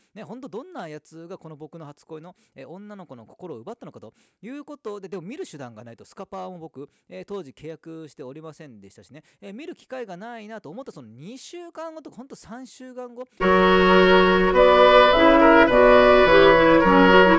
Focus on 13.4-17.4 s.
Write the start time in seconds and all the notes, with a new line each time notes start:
13.40 F#3 F#4 A#4 C#5
14.52 B3 B4 D5
15.11 C#3 E4 E5
15.40 A#4
15.66 B2 F#4 B4 D5
16.24 E3 G4 C#5
16.55 E4
16.80 F#3 C#4 A#4
17.09 F#4
17.26 E4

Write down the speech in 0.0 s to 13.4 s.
ね本当どんなやつがこの僕の初恋の、えー、女の子の心を奪ったのかということででも見る手段がないと。スカパーも僕、えー、当時契約しておりませんでしたしね、えー、見る機会がないなと思ったその2週間後とかほんと3週間後